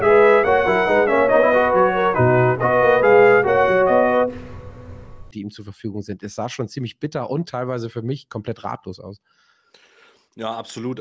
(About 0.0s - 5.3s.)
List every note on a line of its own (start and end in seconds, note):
0.00 0.43 G#3
0.00 0.45 G#4
0.00 0.44 B4
0.00 0.44 E5
0.44 0.65 A#3
0.44 0.66 F#4
0.44 0.65 C#5
0.44 1.07 F#5
0.65 0.87 F#3
0.65 0.87 E4
0.65 0.86 A#4
0.86 1.09 G#3
0.86 1.07 D#4
0.86 1.07 B4
1.07 1.30 A#3
1.07 1.28 C#4
1.07 1.50 C#5
1.07 1.28 E5
1.28 1.73 B3
1.28 1.39 D#4
1.28 1.71 D#5
1.42 1.52 E4
1.50 2.13 F#4
1.50 1.93 B4
1.73 2.16 F#3
1.73 2.14 C#5
1.94 2.15 A#4
2.13 2.60 B2
2.13 2.56 D#4
2.13 2.58 F#4
2.13 2.57 B4
2.59 2.81 B3
2.59 3.01 F#4
2.59 3.44 B4
2.59 3.02 D#5
2.81 3.01 A#3
3.01 3.44 G#3
3.01 3.43 G#4
3.01 3.45 F5
3.43 3.66 A#3
3.43 4.29 F#4
3.43 4.08 C#5
3.43 3.86 F#5
3.67 3.88 F#3
3.86 4.31 B3
3.86 4.29 D#5
4.09 4.30 B4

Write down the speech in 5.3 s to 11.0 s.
die ihm zur Verfügung sind? Es sah schon ziemlich bitter und teilweise für mich komplett ratlos aus. Ja, absolut.